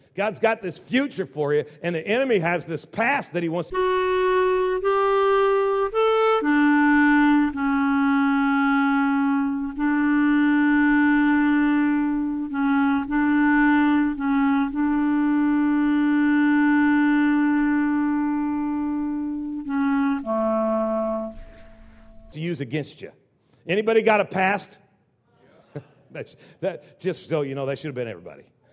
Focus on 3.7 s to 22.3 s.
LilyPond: \new Staff \with { instrumentName = "clarinet" } { \time 4/4 \tempo 4 = 109 fis'2 g'2 | a'4 d'2 cis'4~ | cis'2. d'4~ | d'1 |
cis'4 d'2 cis'4 | d'1~ | d'1~ | d'4 cis'4 a2 | }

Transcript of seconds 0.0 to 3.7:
God's got this future for you, and the enemy has this past that he wants